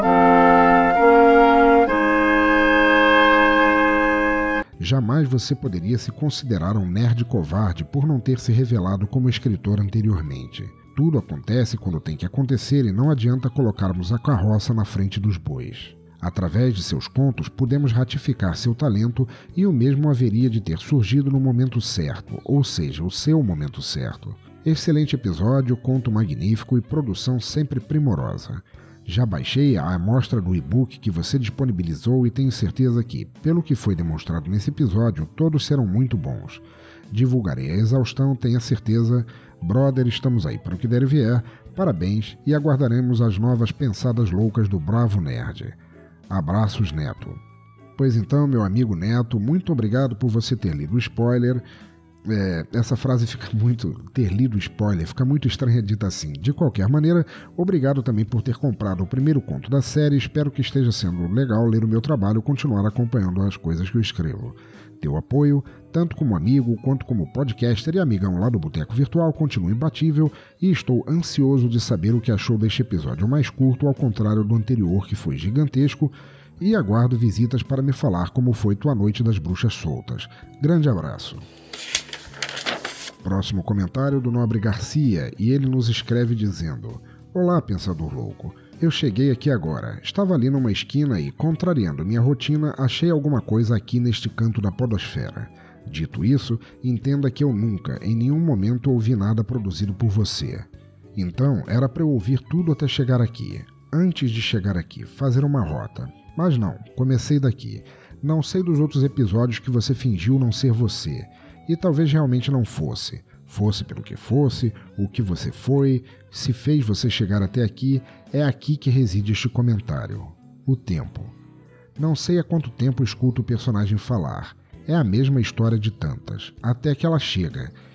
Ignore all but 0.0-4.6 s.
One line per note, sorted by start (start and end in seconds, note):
0.00 0.97 F3
0.00 0.92 C4
0.00 0.93 A4
0.00 1.86 F5
0.95 1.86 A#3
0.95 1.86 C#4
0.95 1.87 A#4
1.86 4.62 G#3
1.86 4.62 D#4
1.86 4.62 C5
1.86 4.62 G#5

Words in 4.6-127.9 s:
jamais você poderia se considerar um nerd covarde por não ter se revelado como escritor anteriormente. Tudo acontece quando tem que acontecer e não adianta colocarmos a carroça na frente dos bois. Através de seus contos, podemos ratificar seu talento e o mesmo haveria de ter surgido no momento certo, ou seja, o seu momento certo. Excelente episódio, conto magnífico e produção sempre primorosa. Já baixei a amostra do e-book que você disponibilizou e tenho certeza que, pelo que foi demonstrado nesse episódio, todos serão muito bons. Divulgarei a exaustão, tenha certeza. Brother, estamos aí para o que der e vier. Parabéns e aguardaremos as novas pensadas loucas do Bravo Nerd. Abraços, Neto. Pois então, meu amigo Neto, muito obrigado por você ter lido o spoiler. É, essa frase fica muito. ter lido spoiler fica muito estranha dita assim. De qualquer maneira, obrigado também por ter comprado o primeiro conto da série. Espero que esteja sendo legal ler o meu trabalho e continuar acompanhando as coisas que eu escrevo. Teu apoio, tanto como amigo quanto como podcaster e amigão lá do Boteco Virtual, continua imbatível e estou ansioso de saber o que achou deste episódio mais curto, ao contrário do anterior que foi gigantesco, e aguardo visitas para me falar como foi tua noite das bruxas soltas. Grande abraço. Próximo comentário do Nobre Garcia, e ele nos escreve dizendo: Olá, pensador louco. Eu cheguei aqui agora. Estava ali numa esquina e, contrariando minha rotina, achei alguma coisa aqui neste canto da podosfera. Dito isso, entenda que eu nunca, em nenhum momento, ouvi nada produzido por você. Então, era para eu ouvir tudo até chegar aqui. Antes de chegar aqui, fazer uma rota. Mas não, comecei daqui. Não sei dos outros episódios que você fingiu não ser você. E talvez realmente não fosse. Fosse pelo que fosse, o que você foi, se fez você chegar até aqui, é aqui que reside este comentário: o tempo. Não sei há quanto tempo escuto o personagem falar. É a mesma história de tantas, até que ela chega,